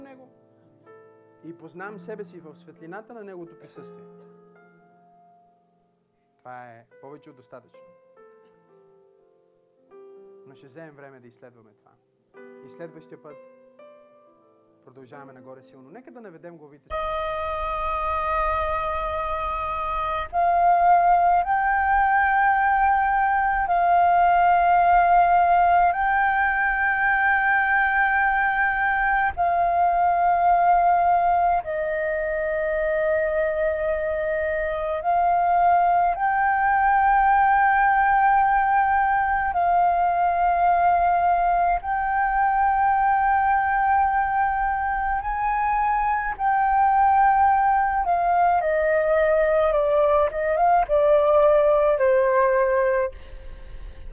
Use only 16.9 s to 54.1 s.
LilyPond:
\new Staff \with { instrumentName = "flute" } { \time 4/4 \tempo 4 = 53 dis''2. f''4 | g''2 f''2 | g''2. f''4~ | f''4 dis''2. |
f''4 g''2. | f''2 g''2~ | g''4 gis''4 g''4. f''8 | dis''4 d''8 dis''16 f''16 d''4 c''4 | }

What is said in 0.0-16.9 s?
Него и познавам себе си в светлината на Неговото присъствие, това е повече от достатъчно. Но ще вземем време да изследваме това. И следващия път продължаваме нагоре силно. Нека да наведем главите